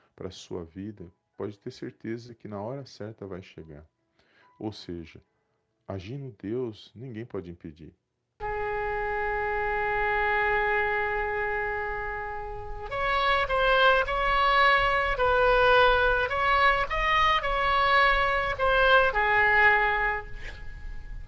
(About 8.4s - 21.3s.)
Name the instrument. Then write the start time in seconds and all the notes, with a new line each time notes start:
oboe
8.40 G#4
12.90 C#5
13.48 C5
14.06 C#5
15.17 B4
16.29 C#5
16.89 D#5
17.42 C#5
18.58 C5
19.13 G#4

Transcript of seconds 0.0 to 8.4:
para a sua vida, pode ter certeza que na hora certa vai chegar. Ou seja, agindo Deus, ninguém pode impedir.